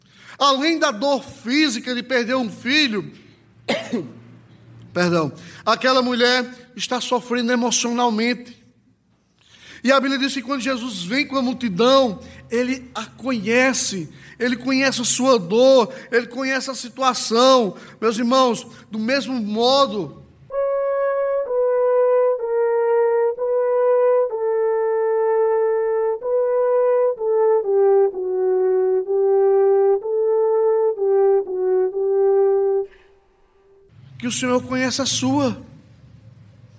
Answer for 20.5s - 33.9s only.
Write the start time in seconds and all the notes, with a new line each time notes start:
20.50 C#5
21.46 B4
22.39 A#4
23.37 B4
24.30 A4
26.21 B4
27.17 A4
27.63 G4
28.13 F#4
29.05 G4
30.02 A4
30.96 G4
31.46 F#4
31.92 G4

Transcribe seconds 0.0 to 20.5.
Além da dor física de perder um filho, perdão, aquela mulher está sofrendo emocionalmente. E a Bíblia diz que quando Jesus vem com a multidão, ele a conhece, ele conhece a sua dor, ele conhece a situação. Meus irmãos, do mesmo modo